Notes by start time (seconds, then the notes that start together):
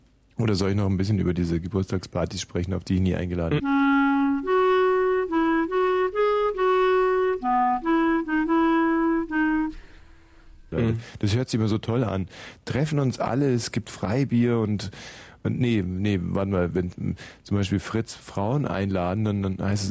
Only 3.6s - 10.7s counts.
3.60 C#4
4.43 F#4
5.27 E4
5.67 F#4
6.12 G#4
6.54 F#4
7.39 B3
7.81 E4
8.24 D#4
8.45 E4
9.26 D#4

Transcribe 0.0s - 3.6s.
Oder soll ich noch ein bisschen über diese Geburtstagspartys sprechen, auf die ich nie eingeladen